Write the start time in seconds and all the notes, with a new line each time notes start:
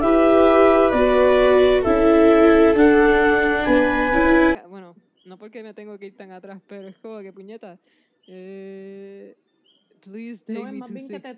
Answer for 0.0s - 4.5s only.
0.00 E4 G4 B4 E5
0.90 B3 F#4 D5
1.81 C#4 E4 A4 E5
2.74 D4 F#5
3.64 B3 B4 G#5
4.11 C#4 E4